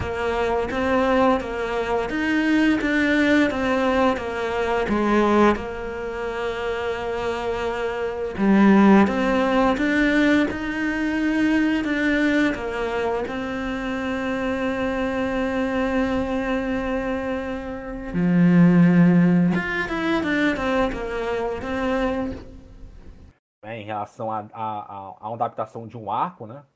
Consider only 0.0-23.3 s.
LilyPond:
\new Staff \with { instrumentName = "cello" } { \time 4/4 \tempo 4 = 86 ais4 c'4 ais4 dis'4 | d'4 c'4 ais4 gis4 | ais1 | g4 c'4 d'4 dis'4~ |
dis'4 d'4 ais4 c'4~ | c'1~ | c'2 f2 | f'8 e'8 d'8 c'8 ais4 c'4 | }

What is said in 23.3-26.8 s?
né, em relação a, a, a, uma adaptação de um arco, né?